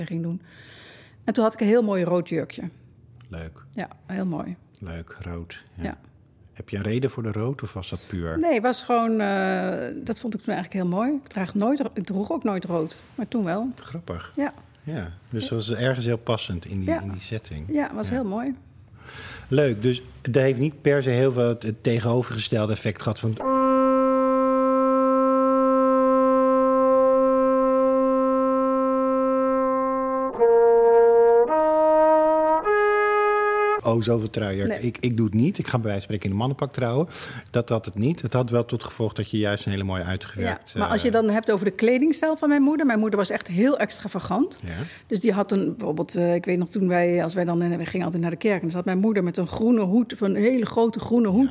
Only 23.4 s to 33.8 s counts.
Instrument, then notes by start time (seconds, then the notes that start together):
trombone
23.40 C4
30.37 A#3
31.47 D#4
32.64 G#4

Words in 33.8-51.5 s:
oh, zoveel truier. Nee. Ik, ik doe het niet. Ik ga bij wijze van spreken in een mannenpak trouwen. Dat had het niet. Het had wel tot gevolg dat je juist een hele mooie Ja, uitgewerkt... maar als je eh, dan hebt over de kledingstijl van mijn moeder. Mijn moeder was echt heel extravagant. Ja, Dus die had een, bijvoorbeeld, eh, ik weet nog toen wij, als wij dan, eh, we gingen altijd naar de kerk. En dan zat mijn moeder met een groene hoed, van een hele grote groene hoed